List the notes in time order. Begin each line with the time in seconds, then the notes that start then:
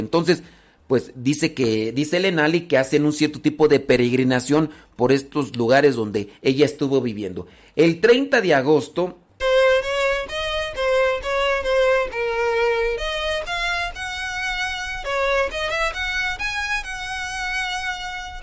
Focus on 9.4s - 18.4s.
9.40 C5
9.81 C#5
10.29 D#5
10.75 C5
11.23 C#5
11.63 C5
12.11 A#4
12.97 D#5
13.46 F5
13.95 F#5
15.04 C#5
15.51 D#5
15.70 E5
15.93 F#5
16.38 G#5
16.83 F#5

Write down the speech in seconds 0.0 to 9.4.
Entonces, pues dice que, dice Lenali que hacen un cierto tipo de peregrinación por estos lugares donde ella estuvo viviendo. El 30 de agosto